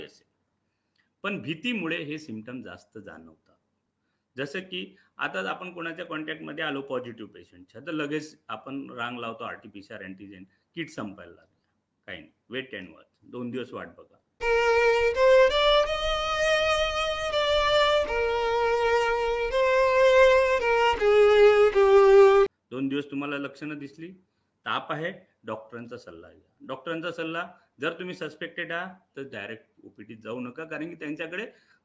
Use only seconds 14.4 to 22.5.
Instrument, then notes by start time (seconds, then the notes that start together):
violin
14.40 A#4
15.14 C5
15.49 D5
15.86 D#5
17.32 D5
18.07 A#4
19.51 C5
20.60 A#4
20.99 G#4
21.73 G4